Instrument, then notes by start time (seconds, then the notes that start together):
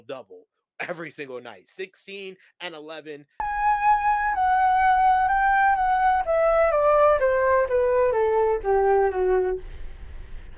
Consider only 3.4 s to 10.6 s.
flute
3.40 G#5
4.34 F#5
5.28 G5
5.75 F#5
6.25 E5
6.71 D5
7.19 C5
7.68 B4
8.12 A4
8.63 G4
9.10 F#4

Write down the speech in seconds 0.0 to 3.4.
double every single night 16 and 11